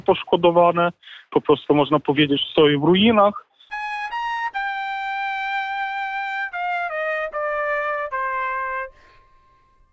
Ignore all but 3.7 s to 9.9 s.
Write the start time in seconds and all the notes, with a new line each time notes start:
3.70 G#5
4.10 A#5
4.53 G5
6.52 F5
6.89 D#5
7.32 D5
8.11 C5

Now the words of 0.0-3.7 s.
poszkodowane, po prostu można powiedzieć stoi w ruinach,